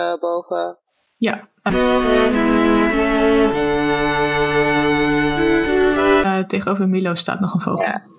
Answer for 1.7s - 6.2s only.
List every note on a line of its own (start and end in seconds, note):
1.70 2.91 B3
1.70 2.02 B3
1.70 2.32 F#4
1.70 2.32 D#5
2.02 2.31 A3
2.31 2.89 G#3
2.31 2.94 E4
2.31 3.54 E5
2.89 3.50 A3
2.89 3.52 C#4
2.96 5.96 A4
3.51 5.63 D3
3.51 5.34 D4
3.51 5.95 F#5
5.36 5.66 E4
5.65 6.24 D4
5.65 5.93 F#4
5.93 6.24 G4
5.93 6.24 B4
5.93 6.24 E5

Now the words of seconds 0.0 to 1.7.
boven. Ja,